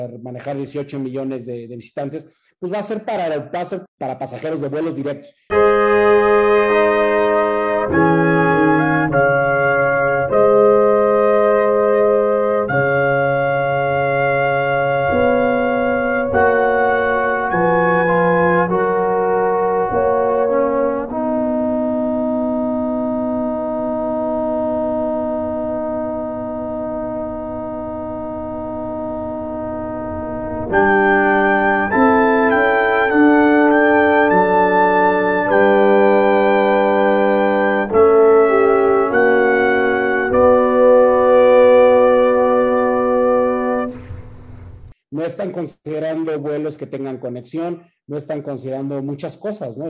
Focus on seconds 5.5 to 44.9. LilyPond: <<
  \new Staff \with { instrumentName = "trumpet" } { \time 4/4 \tempo 4 = 50 dis''2 gis''4 f''4 | dis''2 f''2~ | f''4 fis''4 gis''4 fis''4~ | fis''1~ |
fis''1~ | fis''4 g''4 a''8 g''8 fis''8 g''8 | a''4 g''2 e''4 | fis''4 d''2. | }
  \new Staff \with { instrumentName = "horn" } { \time 4/4 c''2 gis'8. f''16 cis''4 | c''2 cis''2~ | cis''2 b'4 ais'4 | cis''4 b'2.~ |
b'1~ | b'2 a'2~ | a'4 b'2 a'8 g'8 | fis'1 | }
  \new Staff \with { instrumentName = "trombone" } { \time 4/4 gis'4 dis'4 cis'4 gis'4~ | gis'1~ | gis'4 fis'4. f'8 fis'4~ | fis'8 cis'8 dis'2.~ |
dis'1~ | dis'4 d'4 e'4 d'4~ | d'2. cis'4~ | cis'4 b2. | }
  \new Staff \with { instrumentName = "tuba" } { \time 4/4 gis2 e8 dis8 cis4 | gis2 cis2 | b4 ais4 f4 fis4 | ais4 b2.~ |
b1~ | b4 g4 c'8 cis'8 d'4 | fis4 g2 a4 | ais4 b2. | }
>>